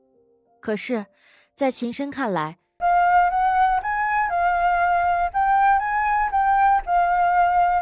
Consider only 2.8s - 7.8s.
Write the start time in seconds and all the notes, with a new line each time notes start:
2.80 F5
3.30 F#5
3.82 G#5
4.29 F5
5.33 G5
5.79 G#5
6.31 G5
6.86 F5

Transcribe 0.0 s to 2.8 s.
可是，在秦深看来，